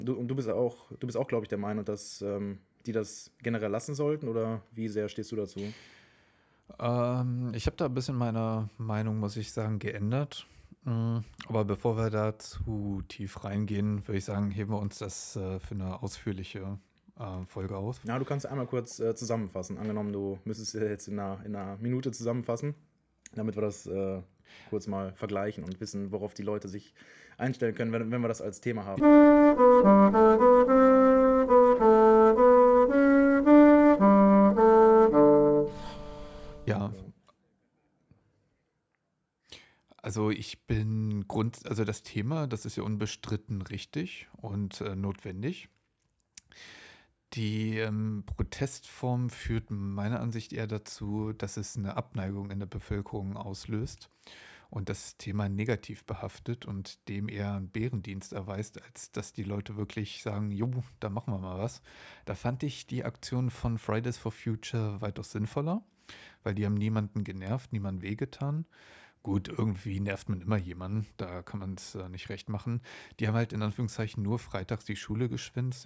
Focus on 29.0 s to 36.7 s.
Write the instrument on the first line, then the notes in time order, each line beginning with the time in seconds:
bassoon
29.00 D4
29.56 B3
29.83 G3
30.12 A3
30.37 B3
30.66 C4
31.47 B3
31.79 A3
32.35 B3
32.87 C#4
33.44 D4
33.98 G3
34.55 A3
35.10 D3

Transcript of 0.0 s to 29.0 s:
du, und du bist auch, du bist auch, glaube ich, der Meinung, dass ähm, die das generell lassen sollten oder wie sehr stehst du dazu? Ähm, ich habe da ein bisschen meine Meinung, muss ich sagen, geändert. Mm, aber bevor wir da zu tief reingehen, würde ich sagen, heben wir uns das äh, für eine ausführliche äh, Folge aus. Ja, du kannst einmal kurz äh, zusammenfassen. Angenommen, du müsstest jetzt in einer, in einer Minute zusammenfassen, damit wir das äh, kurz mal vergleichen und wissen, worauf die Leute sich einstellen können, wenn, wenn wir das als Thema haben.